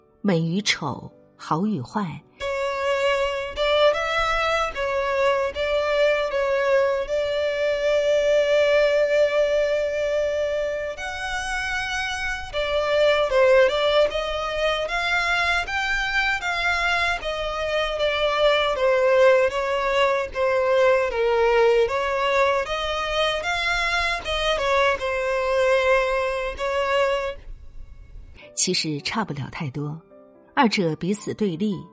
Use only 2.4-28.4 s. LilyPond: \new Staff \with { instrumentName = "violin" } { \time 4/4 \tempo 4 = 77 cis''4. d''8 e''4 cis''4 | d''4 cis''4 d''2~ | d''2. fis''4~ | fis''4 d''4 c''8 d''8 dis''4 |
f''4 g''4 f''4 dis''4 | d''4 c''4 cis''4 c''4 | ais'4 cis''4 dis''4 f''4 | dis''8 cis''8 c''2 cis''4 | }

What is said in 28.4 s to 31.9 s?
其实差不了太多。二者彼此对立，